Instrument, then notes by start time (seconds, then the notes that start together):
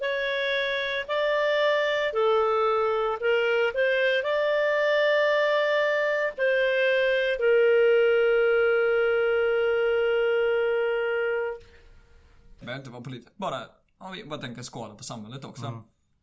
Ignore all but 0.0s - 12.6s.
clarinet
0.00 C#5
1.08 D5
2.13 A4
3.20 A#4
3.74 C5
4.22 D5
6.37 C5
7.39 A#4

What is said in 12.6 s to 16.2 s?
behöver inte vara politiskt. Bara, om vi bara tänker skada på samhället också. Om